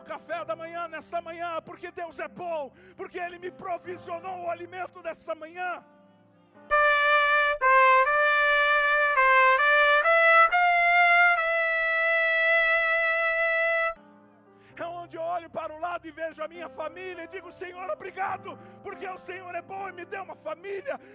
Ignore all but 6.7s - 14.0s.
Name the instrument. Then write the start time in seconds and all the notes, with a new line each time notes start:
trumpet
6.70 D5
7.61 C5
8.05 D5
9.16 C5
9.58 D5
10.03 E5
10.51 F5
11.36 E5